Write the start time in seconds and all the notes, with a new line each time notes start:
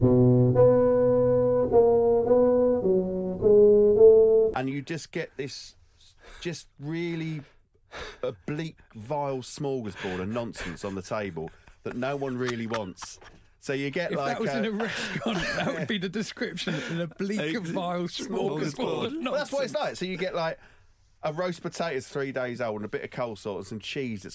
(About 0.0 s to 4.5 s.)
0.01 B2
0.55 B3
1.71 A#3
2.25 B3
2.82 F#3
3.42 G#3
3.95 A3